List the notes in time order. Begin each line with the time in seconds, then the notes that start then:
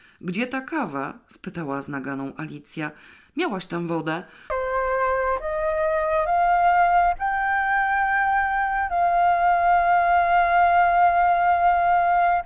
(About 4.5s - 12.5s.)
4.50 C5
5.39 D#5
6.25 F5
7.18 G5
8.89 F5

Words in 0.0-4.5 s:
Gdzie ta kawa? spytała z naganą Alicja. Miałaś tam wodę?